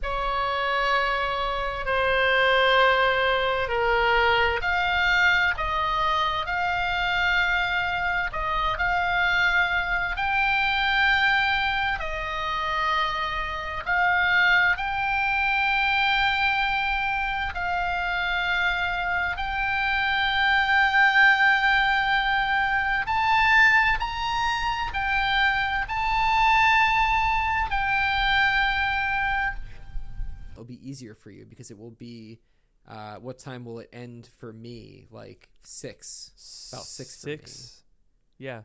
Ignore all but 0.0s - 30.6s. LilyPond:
\new Staff \with { instrumentName = "oboe" } { \time 4/4 \tempo 4 = 65 cis''2 c''2 | ais'4 f''4 dis''4 f''4~ | f''4 dis''8 f''4. g''4~ | g''4 dis''2 f''4 |
g''2. f''4~ | f''4 g''2.~ | g''4 a''4 ais''4 g''4 | a''2 g''2 | }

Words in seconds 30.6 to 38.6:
will be easier for you because it will be uh what time will it end for me? Like 6. About six for me. Six. Yeah.